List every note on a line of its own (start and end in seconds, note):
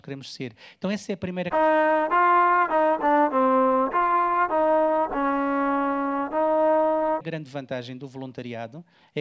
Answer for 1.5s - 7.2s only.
1.52 2.10 D#4
2.10 2.69 F4
2.69 2.99 D#4
3.01 3.31 D4
3.31 3.91 C4
3.92 4.49 F4
4.49 5.09 D#4
5.13 6.31 C#4
6.31 7.21 D#4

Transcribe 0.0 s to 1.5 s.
queremos ser. Então, essa é a primeira